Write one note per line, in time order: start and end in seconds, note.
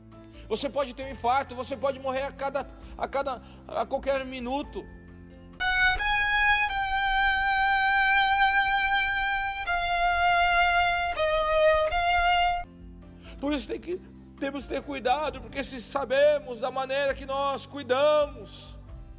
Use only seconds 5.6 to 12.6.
5.60 5.97 F#5
5.98 6.69 G#5
6.69 9.65 G5
9.66 11.14 F5
11.16 11.90 D#5
11.91 12.64 F5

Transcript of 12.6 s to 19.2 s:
Por isso tem que, temos que ter cuidado, porque se sabemos da maneira que nós cuidamos,